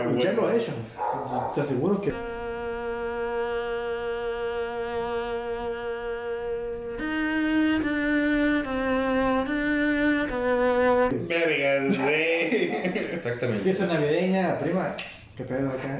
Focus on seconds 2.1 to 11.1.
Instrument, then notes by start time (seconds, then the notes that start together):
cello
2.10 A#3
6.99 D#4
7.82 D4
8.64 C4
9.46 D4
10.29 B3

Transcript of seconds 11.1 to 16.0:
Vergas, güey. Exactamente. Fiesta navideña, prima. ¿Qué pedo acá?